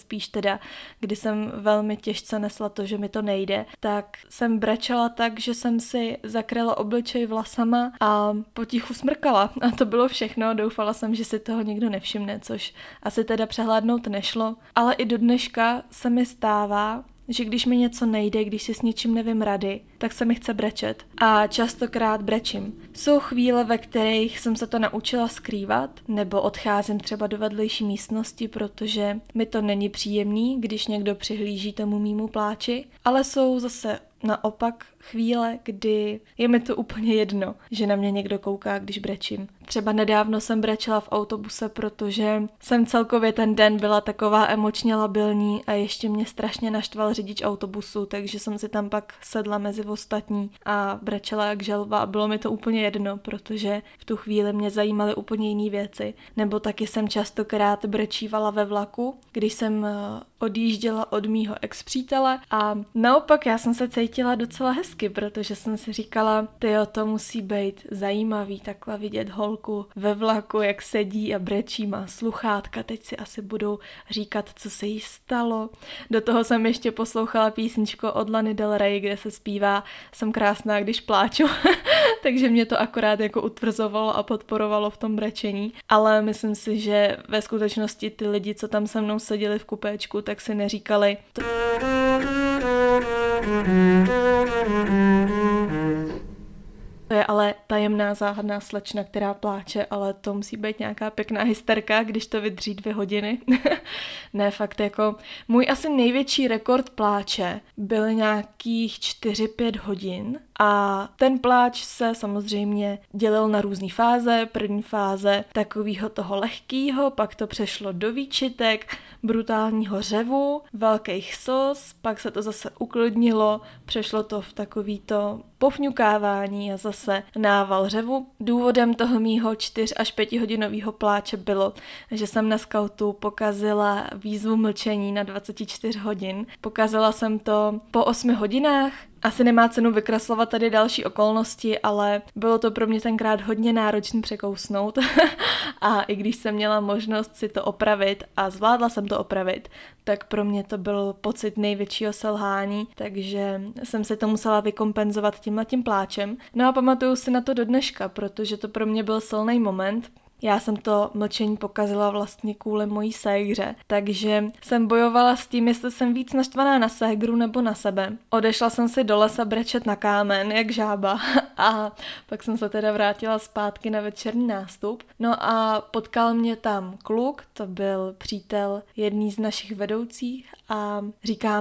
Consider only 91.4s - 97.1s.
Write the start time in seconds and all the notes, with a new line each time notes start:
91.40 A#3
91.81 C4
92.23 C#4
92.61 B3
93.02 A#3
93.44 G#3
93.65 F#3
94.06 B3
94.47 A#3
94.65 G#3
94.88 G3
95.27 G#3
95.67 D#3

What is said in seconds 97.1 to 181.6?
je ale tajemná záhadná slečna, která pláče, ale to musí být nějaká pěkná hysterka, když to vydří dvě hodiny. ne, fakt jako můj asi největší rekord pláče byl nějakých 4-5 hodin a ten pláč se samozřejmě dělil na různé fáze. První fáze takového toho lehkého, pak to přešlo do výčitek, brutálního řevu, velkých sos, pak se to zase uklidnilo, přešlo to v takový to pofňukávání a zase nával řevu. Důvodem toho mýho 4 až 5 hodinového pláče bylo, že jsem na skautu pokazila výzvu mlčení na 24 hodin. Pokazila jsem to po 8 hodinách, asi nemá cenu vykreslovat tady další okolnosti, ale bylo to pro mě tenkrát hodně náročný překousnout a i když jsem měla možnost si to opravit a zvládla jsem to opravit, tak pro mě to byl pocit největšího selhání, takže jsem se to musela vykompenzovat tímhle tím pláčem. No a pamatuju si na to do dneška, protože to pro mě byl silný moment, já jsem to mlčení pokazila vlastně kvůli mojí ségře, takže jsem bojovala s tím, jestli jsem víc naštvaná na ségru nebo na sebe. Odešla jsem si do lesa brečet na kámen, jak žába, a pak jsem se teda vrátila zpátky na večerní nástup. No a potkal mě tam kluk, to byl přítel jedný z našich vedoucích a říká